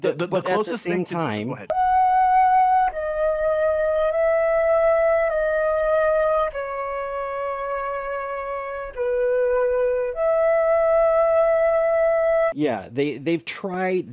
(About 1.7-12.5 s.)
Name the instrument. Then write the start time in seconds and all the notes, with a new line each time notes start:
flute
1.70 F#5
2.92 D#5
4.11 E5
5.29 D#5
6.52 C#5
8.95 B4
10.14 E5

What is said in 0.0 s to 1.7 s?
The- the- the closest at the same thing to- time, go ahead.